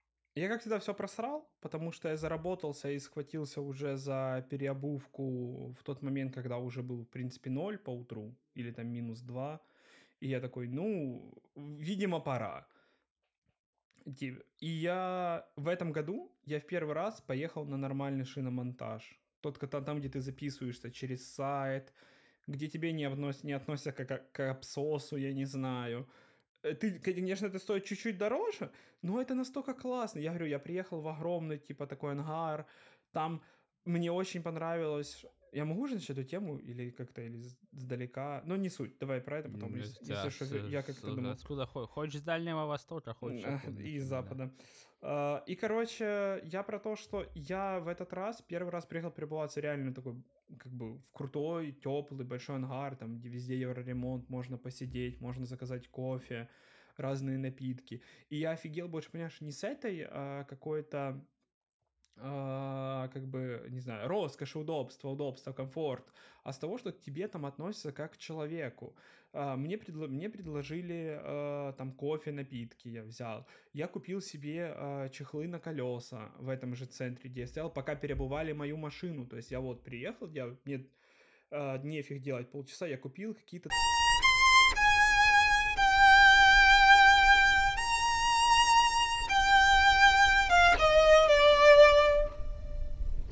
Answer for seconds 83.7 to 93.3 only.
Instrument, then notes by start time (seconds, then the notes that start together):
violin
83.70 A#5
84.22 C6
84.75 G#5
85.76 G5
87.76 A#5
89.29 G5
90.49 F5
90.78 D#5
91.27 D5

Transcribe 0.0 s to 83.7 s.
я как всегда все просрал, потому что я заработался и схватился уже за переобувку в тот момент, когда уже был, в принципе, ноль по утру, или там минус два. И я такой, ну, видимо, пора. И я в этом году, я в первый раз поехал на нормальный шиномонтаж. Тот, там, где ты записываешься через сайт, где тебе не, относ, не относятся как к абсосу, я не знаю. Э, ты, конечно, это стоит чуть-чуть дороже, но это настолько классно. Я говорю, я приехал в огромный, типа, такой ангар, там мне очень понравилось я могу же начать эту тему или как-то или сдалека? Ну, не суть. Давай про это потом. Если, если что, я как-то думаю. Откуда хочешь с Дальнего Востока, хочешь. И из Запада. Да. И, короче, я про то, что я в этот раз, первый раз приехал перебываться реально такой, как бы, в крутой, теплый, большой ангар, там, где везде евроремонт, можно посидеть, можно заказать кофе, разные напитки. И я офигел больше, понимаешь, не с этой а, какой-то как бы, не знаю, роскошь, удобство, удобство, комфорт, а с того, что к тебе там относятся как к человеку. А, мне, предло- мне предложили а, там кофе, напитки, я взял. Я купил себе а, чехлы на колеса в этом же центре, где я стоял, пока перебывали мою машину. То есть я вот приехал, я, мне э, нефиг делать полчаса, я купил какие-то